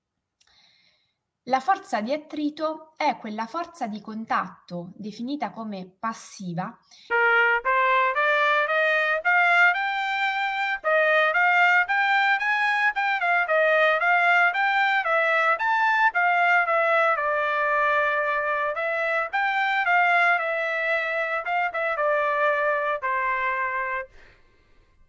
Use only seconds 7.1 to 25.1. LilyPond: \new Staff \with { instrumentName = "trumpet" } { \time 4/4 \tempo 4 = 113 ais'4 c''4 d''4 dis''4 | f''4 g''2 dis''4 | f''4 g''4 gis''4 g''8 f''8 | dis''4 f''4 g''4 e''4 |
a''4 f''4 e''4 d''4~ | d''2 e''4 g''4 | f''4 e''2 f''8 e''8 | d''2 c''2 | }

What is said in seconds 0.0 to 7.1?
La forza di attrito è quella forza di contatto definita come passiva